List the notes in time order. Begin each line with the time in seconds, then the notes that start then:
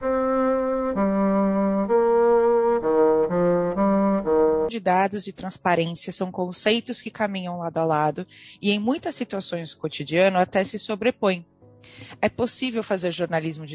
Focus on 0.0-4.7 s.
0.01 C4
0.94 G3
1.87 A#3
2.81 D#3
3.28 F3
3.75 G3
4.24 D#3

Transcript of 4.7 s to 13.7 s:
de dados e transparência são conceitos que caminham lado a lado e, em muitas situações do cotidiano, até se sobrepõem. É possível fazer jornalismo de